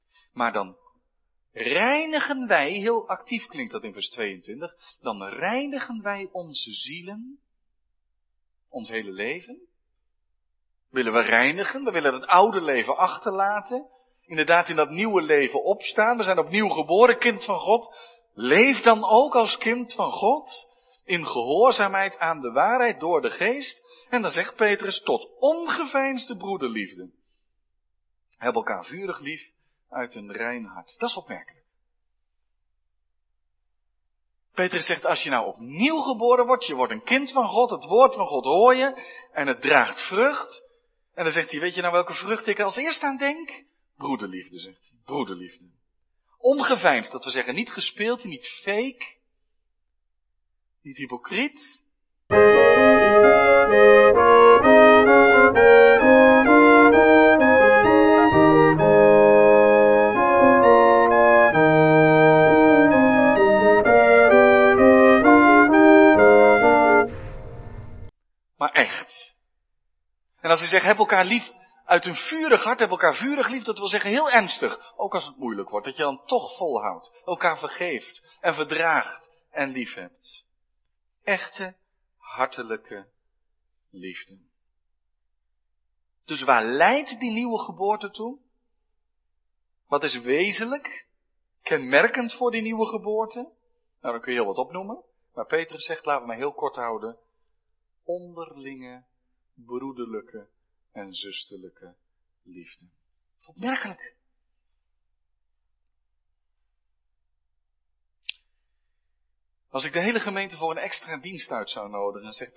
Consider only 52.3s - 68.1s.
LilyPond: <<
  \new Staff \with { instrumentName = "trumpet" } { \time 4/4 \tempo 4 = 130 dis''2 f''4 dis''4 | cis''4 dis''4 f''4 g''4 | gis''4 f''4 g''4 gis''4 | ais''2 gis''2~ |
gis''2 ais''4 gis''4 | g''2. gis''4 | ais''4 f''4 g''4 dis''4 | f''4 g''4 f''2 | }
  \new Staff \with { instrumentName = "horn" } { \time 4/4 c''8 cis''8 dis''4. cis''8 c''4 | ais'4 gis'2 cis''4 | c''4 ais'2 c''4 | cis''8 dis''16 f''16 dis''8 ais'8 c''2~ |
c''4 cis''2 d''4 | ais'2. c''8 d''8 | dis''4 d''2 c''4 | ais'8 gis'8 g'4 c''4 ais'8 gis'8 | }
  \new Staff \with { instrumentName = "trombone" } { \time 4/4 gis'1 | f'4 dis'4 cis'8 c'8 ais'4 | dis'4 f'4 dis'4. gis'8~ | gis'4 g'4 dis'2~ |
dis'4 f'2. | dis'1~ | dis'4 ais'4 g'2 | f'4 dis'2 d'4 | }
  \new Staff \with { instrumentName = "tuba" } { \time 4/4 gis8 ais8 c'8 gis8 cis'4 gis4 | ais4 c'4 cis'4 ais4 | c'4 d'4 dis'4 c'8 gis8 | dis'4 dis4 gis2~ |
gis4 cis'8 c'8 ais2 | dis2 dis'8 d'8 c'4 | g8 gis8 ais4 b4 c'4 | d'4 dis'4 gis4 ais4 | }
>>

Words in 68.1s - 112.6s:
maar echt. En als hij zegt, heb elkaar lief uit een vurig hart, heb elkaar vurig lief, dat wil zeggen heel ernstig. Ook als het moeilijk wordt, dat je dan toch volhoudt. Elkaar vergeeft en verdraagt en lief hebt. Echte, hartelijke liefde. Dus waar leidt die nieuwe geboorte toe? Wat is wezenlijk, kenmerkend voor die nieuwe geboorte? Nou, dan kun je heel wat opnoemen. Maar Petrus zegt, laten we maar heel kort houden. Onderlinge, broederlijke en zusterlijke liefde. Opmerkelijk. Als ik de hele gemeente voor een extra dienst uit zou nodigen en zegt, we